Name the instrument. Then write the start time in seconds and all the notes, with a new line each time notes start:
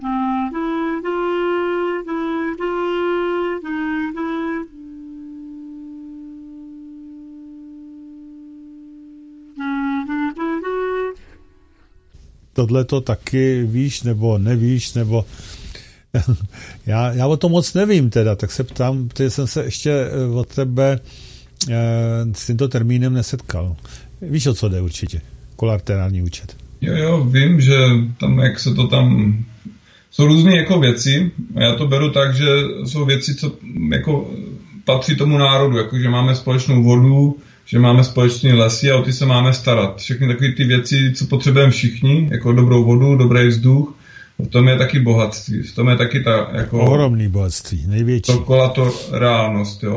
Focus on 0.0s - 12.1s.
clarinet
0.00 C4
0.51 E4
1.02 F4
2.04 E4
2.58 F4
3.61 D#4
4.13 E4
4.65 D4
9.56 C#4
10.05 D4
10.36 E4
10.61 F#4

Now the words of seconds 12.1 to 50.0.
tohle to taky víš, nebo nevíš, nebo já, já o tom moc nevím teda, tak se ptám, protože jsem se ještě eh, od tebe e, s tímto termínem nesetkal. Víš, o co jde určitě? Kolaterální účet. Jo, jo, vím, že tam, jak se to tam... Jsou různé jako věci a já to beru tak, že jsou věci, co jako patří tomu národu, jako že máme společnou vodu, že máme společné lesy a o ty se máme starat. Všechny takové ty věci, co potřebujeme všichni, jako dobrou vodu, dobrý vzduch, v tom je taky bohatství, v tom je taky ta jako... Ohromný bohatství, největší. To reálnost, jo.